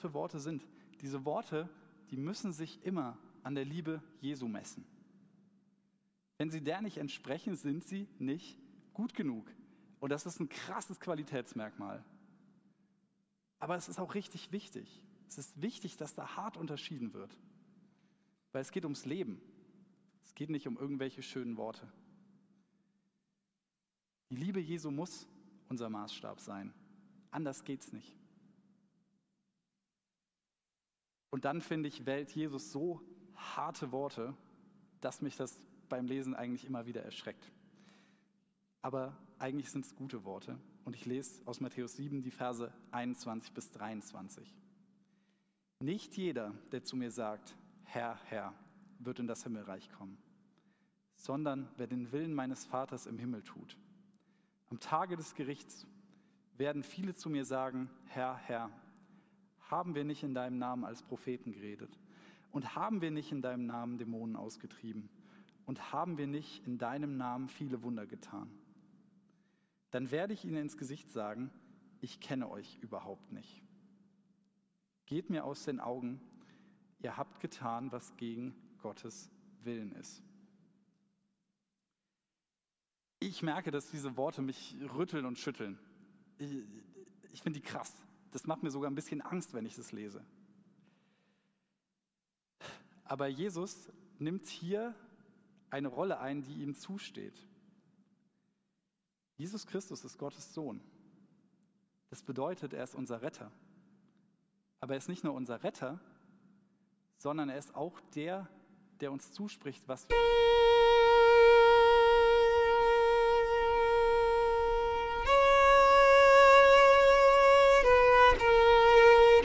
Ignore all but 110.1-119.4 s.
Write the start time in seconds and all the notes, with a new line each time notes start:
110.10 A#4
115.25 C#5
117.83 B4
118.39 A#4